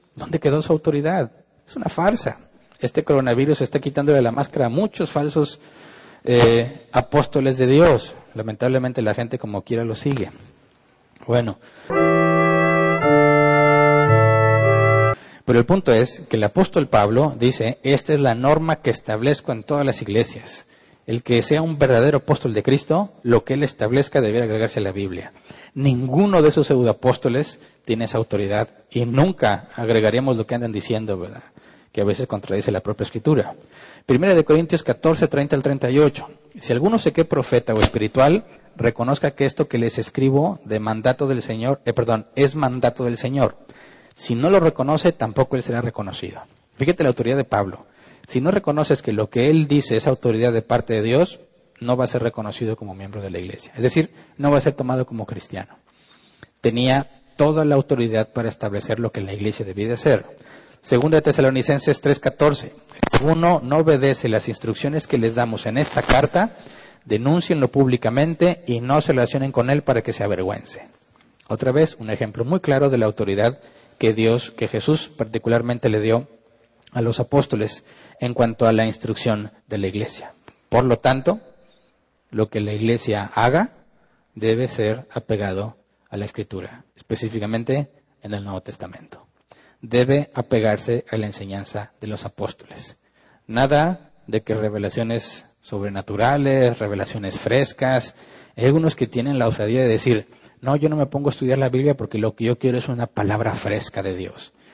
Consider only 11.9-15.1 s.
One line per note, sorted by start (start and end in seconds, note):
11.90 12.99 E3
11.90 12.97 G4
11.90 12.99 C#5
11.90 13.00 E5
13.00 14.06 D3
13.00 14.61 A4
13.00 14.07 D5
13.00 14.07 F5
14.06 15.13 A2
14.06 15.14 C#5
14.06 15.14 E5
14.61 15.14 G4